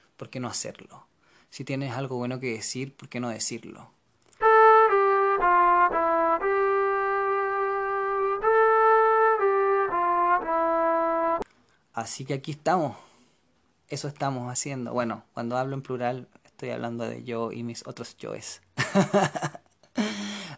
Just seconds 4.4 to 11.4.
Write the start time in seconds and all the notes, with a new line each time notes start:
4.41 A4
4.89 G4
5.40 F4
5.92 E4
6.40 G4
8.42 A4
9.39 G4
9.90 F4
10.40 E4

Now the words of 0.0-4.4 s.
¿por qué no hacerlo? Si tienes algo bueno que decir, ¿por qué no decirlo?